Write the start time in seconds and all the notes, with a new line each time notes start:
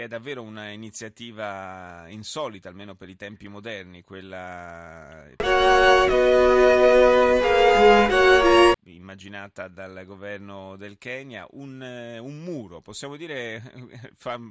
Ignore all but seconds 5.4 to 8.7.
5.40 A#3 F#4 C#5 F#5
6.08 B3 B4 D#5
7.40 A#3 G#4 F5
7.76 G#3
8.08 A#3 F#4 C#5 F#5
8.42 F4 A#5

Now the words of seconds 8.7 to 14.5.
immaginata dal governo del Kenya, un, un muro, possiamo dire, fa